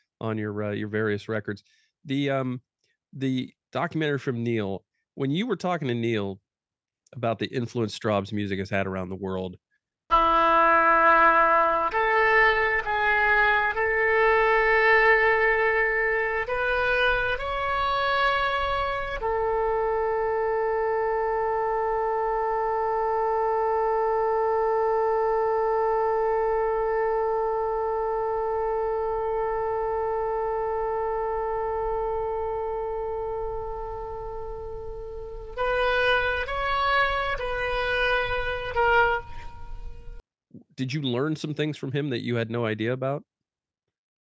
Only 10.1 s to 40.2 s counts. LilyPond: \new Staff \with { instrumentName = "oboe" } { \time 4/4 \tempo 4 = 66 e'2 a'4 gis'4 | a'2. b'4 | cis''2 a'2~ | a'1~ |
a'1~ | a'1~ | a'1 | b'4 cis''4 b'4. ais'8 | }